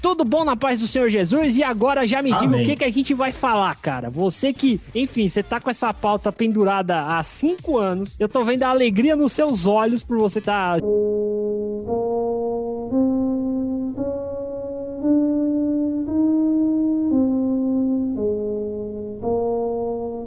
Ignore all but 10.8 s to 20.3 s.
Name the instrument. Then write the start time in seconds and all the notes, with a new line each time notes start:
tuba
10.80 G#3
11.87 A#3
12.90 C4
13.96 C#4
15.01 D4
16.07 D#4
17.10 C4
18.15 G#3
19.22 A#3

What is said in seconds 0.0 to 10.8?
Tudo bom na paz do Senhor Jesus? E agora já me diga Amém. o que, que a gente vai falar, cara. Você que, enfim, você tá com essa pauta pendurada há cinco anos. Eu tô vendo a alegria nos seus olhos por você tá.